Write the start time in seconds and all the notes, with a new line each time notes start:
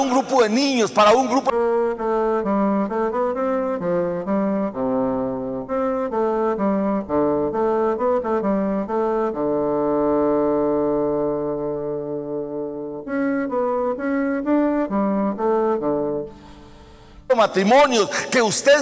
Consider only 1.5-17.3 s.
1.50 A#3
1.97 A3
2.43 G3
2.88 A3
3.11 B3
3.34 C4
3.79 F3
4.25 G3
4.72 C3
5.67 C4
6.10 A3
6.57 G3
7.07 D3
7.52 A3
7.97 B3
8.23 A3
8.41 G3
8.86 A3
9.33 D3
13.05 C#4
13.49 B3
13.97 C#4
14.44 D4
14.89 G3
15.36 A3
15.79 D3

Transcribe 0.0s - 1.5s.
un grupo de niños, para un grupo